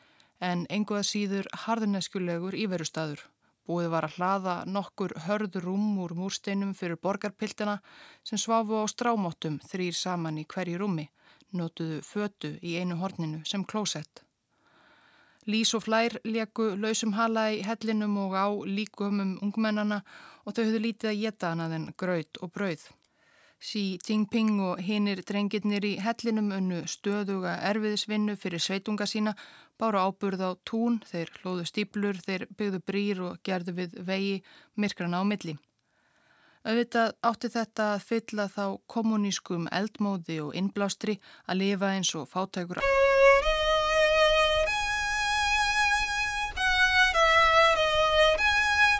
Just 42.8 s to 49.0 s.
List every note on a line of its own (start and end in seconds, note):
42.80 43.42 C#5
43.42 44.66 D#5
44.66 46.51 G#5
46.56 47.14 F#5
47.14 47.75 E5
47.75 48.37 D#5
48.38 48.99 G#5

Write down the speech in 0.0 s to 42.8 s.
En enguða síður harðuneskulegur íverustadur. Búið var að hlaða nokkur hörður rúm úr múrsteinum fyrir borgarpiltina sem svafu á strámóttum þrýr saman í hverju rúmi, notuðu fötu í einu horninu sem klósett. Lís og flær leku lausum hala í hellinum og á líkumum ungmennana og þau höfðu lítið að geta hana þenn gröð og brauð. Xi Jinping og hinnir drengirnir í hellinum unnu stöðuga erfiðisvinnu fyrir sveitunga sína, bára áburð á tún, þeir hlóðu stíplur, þeir byggðu brýr og gerðu við vegi myrkrana á milli. Auðvitað átti þetta að fylla þá kommunískum eldmóði og innblástri að lifa eins og fátækur